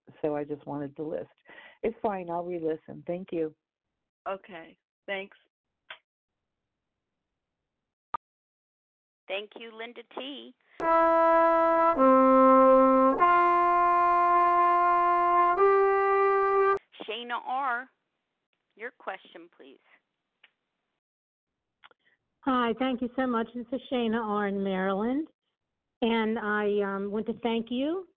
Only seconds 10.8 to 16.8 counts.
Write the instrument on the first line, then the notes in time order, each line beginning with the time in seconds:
trombone
10.80 E4
11.96 C4
13.18 F4
15.57 G4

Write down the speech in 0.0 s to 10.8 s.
So I just wanted to list. It's fine. I'll re-listen. Thank you. Okay. Thanks. Thank you, Linda T.